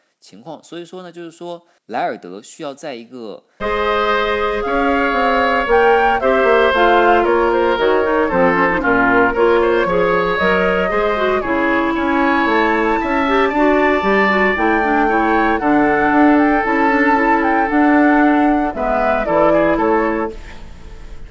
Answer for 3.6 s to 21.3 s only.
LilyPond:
<<
  \new Staff \with { instrumentName = "flute" } { \time 4/4 \tempo 4 = 115 dis''2 f''2 | g''4 e''4 f''4 cis''8 c''8 | cis''4 c''4 ais'4 cis''4~ | cis''4 dis''2 cis''4 |
gis''4 a''2.~ | a''4 g''2 fis''4~ | fis''8 g''8 a''4. g''8 fis''4~ | fis''4 e''4 d''4 cis''4 | }
  \new Staff \with { instrumentName = "oboe" } { \time 4/4 c''2 cis''2~ | cis''4 c''2 ais'4~ | ais'4 a'4 f'4 ais'8 c''8 | cis''2 c''4 gis'4 |
cis''2 e''4 d''4~ | d''2 cis''4 a'4~ | a'1~ | a'4 b'4 a'8 gis'8 a'4 | }
  \new Staff \with { instrumentName = "clarinet" } { \time 4/4 gis'1 | ais'4 g'4 f'2 | fis'8 dis'8 c'8 cis'16 dis'16 cis'4 f'4 | gis'4 ais'4 gis'8 fis'8 e'4~ |
e'2~ e'8 g'8 fis'4 | g'8 fis'8 e'8 d'8 e'4 d'4~ | d'4 e'8 d'8 e'4 d'4~ | d'4 b4 e'2 | }
  \new Staff \with { instrumentName = "bassoon" } { \time 4/4 gis2 cis'4 c'4 | ais4 c'8 ais8 a4 ais4 | dis4 f4 ais,4 ais4 | f4 fis4 gis4 cis4 |
cis'4 a4 cis'4 d'4 | g4 a2 d4 | d'4 cis'2 d'4~ | d'4 gis4 e4 a4 | }
>>